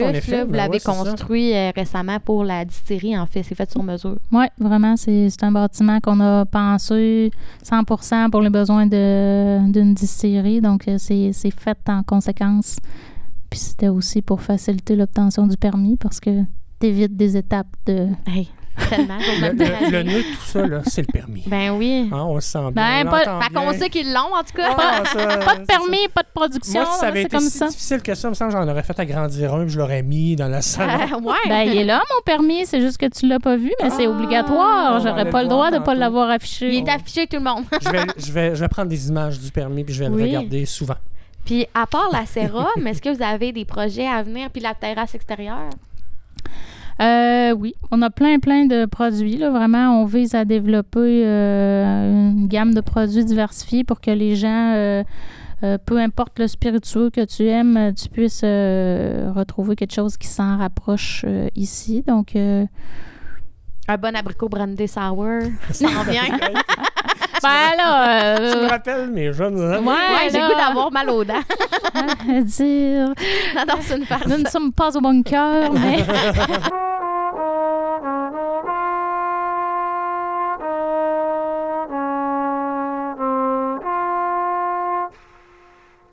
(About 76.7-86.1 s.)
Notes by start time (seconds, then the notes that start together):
76.70 F#4
77.00 F4
77.37 D#4
78.01 C#4
78.31 D#4
78.65 F4
80.60 D#4
81.88 C#4
83.16 C4
83.82 F4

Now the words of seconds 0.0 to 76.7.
son effet. là, vous ben l'avez ouais, c'est ça. construit euh, récemment pour la distillerie, en fait. C'est fait sur mesure. Oui, vraiment, c'est c'est un bâtiment qu'on a pensé 100% pour les besoins d'une distillerie. Donc, euh, c'est fait en conséquence. Puis c'était aussi pour faciliter l'obtention du permis parce que tu évites des étapes de, Hey, Tellement. j'ose Le, le- le nœud de tout ça, là, c'est le permis. Ben oui. Hein, on se sent bien. Ben, on pas- Fait qu'on sait qu'ils l'ont, en tout cas. Ah, ça- Pas de permis, pas de production. Moi, si ça avait c'est été comme si ça. difficile que ça, il me semble que j'en aurais fait agrandir un je l'aurais mis dans la salle. Euh, ouais. Ben, il est là, mon permis. C'est juste que tu l'as pas vu, mais c'est Ah, obligatoire. J'aurais pas le le droit de pas tantôt. l'avoir affiché. il est affiché tout le monde. je, vais, je, vais, je vais prendre des images du permis puis je vais Oui. le regarder souvent. Puis, à part la sérum, est-ce que vous avez des projets à venir? Puis la terrasse extérieure? Euh, oui, on a plein, plein de produits. Là. Vraiment, on vise à développer euh, une gamme de produits diversifiés pour que les gens, euh, euh, peu importe le spiritueux que tu aimes, tu puisses retrouver quelque chose qui s'en rapproche ici. Donc, Un bon abricot brandy sour. Ça en vient. ben là, Tu me euh, rappelles mes jeunes amis? ouais, j'ai là, goût d'avoir mal aux dents. à dire. non, non, c'est une farce. Nous ne sommes pas au bunker, mais.